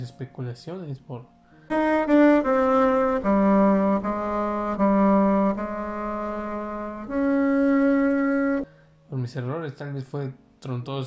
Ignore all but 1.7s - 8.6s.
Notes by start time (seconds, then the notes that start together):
1.70 D#4
2.07 D4
2.43 C4
3.23 G3
4.02 G#3
4.77 G3
5.55 G#3
7.07 C#4